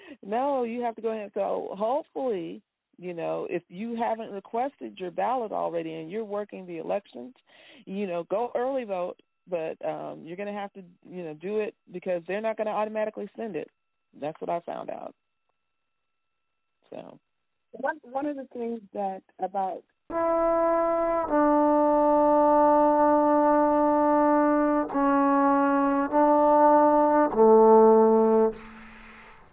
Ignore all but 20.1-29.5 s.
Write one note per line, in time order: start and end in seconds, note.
20.10 21.27 E4
21.27 24.87 D4
24.93 26.09 C#4
26.09 27.29 D4
27.33 28.53 A3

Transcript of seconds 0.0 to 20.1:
"No, you have to go ahead." So hopefully, you know, if you haven't requested your ballot already and you're working the elections, you know, go early vote. But um, you're going to have to, you know, do it because they're not going to automatically send it. That's what I found out. So. One one of the things that about